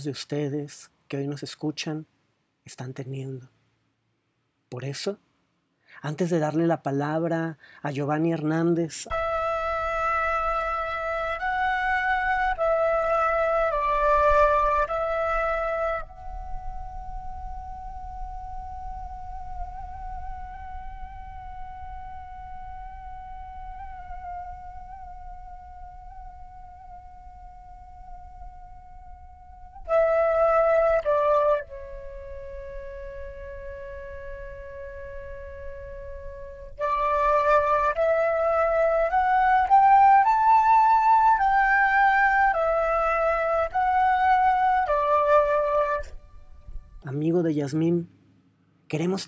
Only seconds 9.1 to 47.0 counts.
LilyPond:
\new Staff \with { instrumentName = "flute" } { \time 4/4 \tempo 4 = 52 e''2 fis''4 e''4 | d''4 e''4 fis''2~ | fis''1~ | fis''1~ |
fis''2 e''4 d''8 cis''8~ | cis''1 | d''4 e''4 fis''8 g''8 a''4 | g''4 e''4 fis''4 d''4 | }